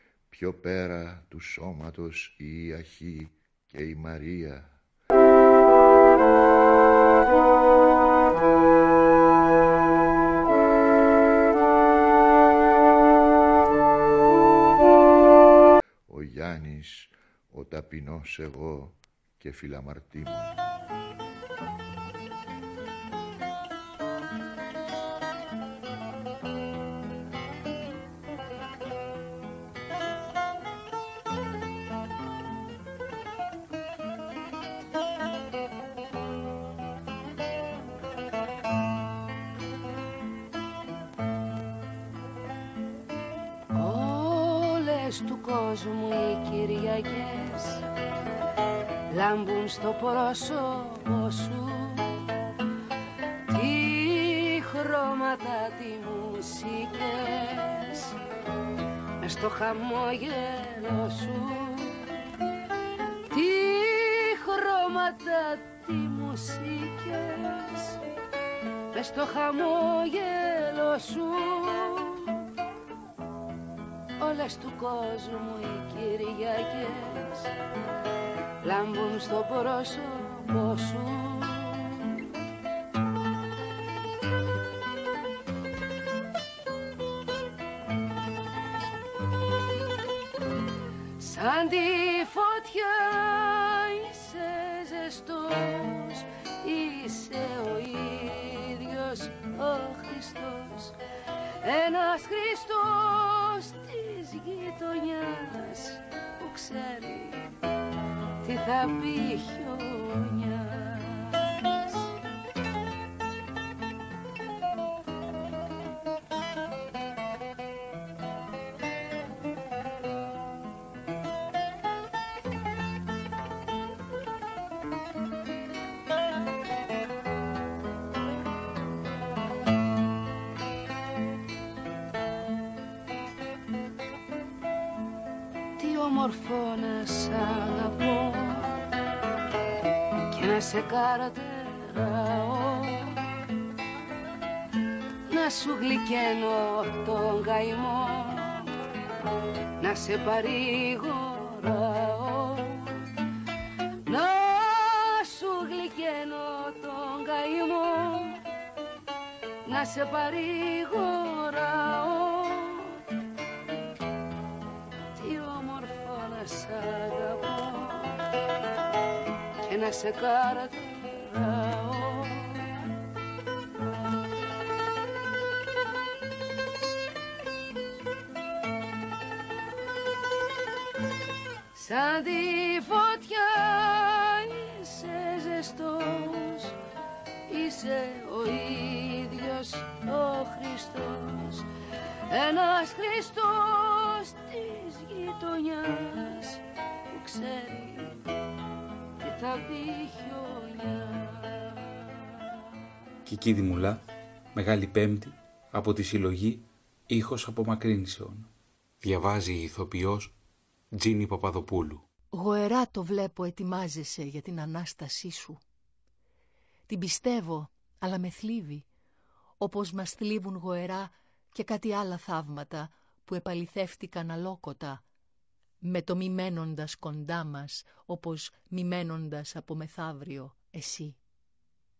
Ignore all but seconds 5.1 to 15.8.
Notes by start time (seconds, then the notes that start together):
5.10 C4 E4 G4 E5
5.64 B3
6.16 A3 C5 F#5
7.25 B3 D#4 B4
8.32 E3 E4 G#5
10.46 C#4 A4 E5
11.52 D4 F#5
13.68 D3 A5
14.24 E4
14.76 D4 F4 D5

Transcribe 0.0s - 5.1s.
πιο πέρα του σώματος η Ιαχή και η Μαρία,